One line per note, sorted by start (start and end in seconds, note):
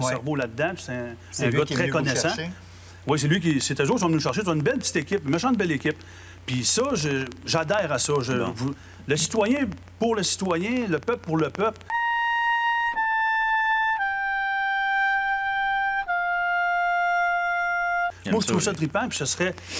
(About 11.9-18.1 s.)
11.90 12.93 A#5
12.94 13.97 A5
13.97 16.04 G5
16.06 18.10 F5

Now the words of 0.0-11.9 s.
cerveau là-dedans. puis C'est un, gars très connaissant. Oui, c'est lui qui. C'est eux autres qui sont venus nous chercher. C'est une belle petite équipe, une méchante belle équipe. Puis ça, je- j'adhère à ça. Je- Bon. vous- le citoyen pour le citoyen, le peuple pour le peuple.